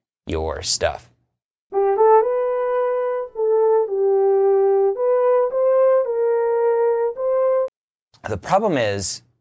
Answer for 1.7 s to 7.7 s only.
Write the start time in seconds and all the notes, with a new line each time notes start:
1.72 G4
1.96 A4
2.21 B4
3.35 A4
3.87 G4
4.95 B4
5.51 C5
6.05 A#4
7.15 C5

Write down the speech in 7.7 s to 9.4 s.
The problem is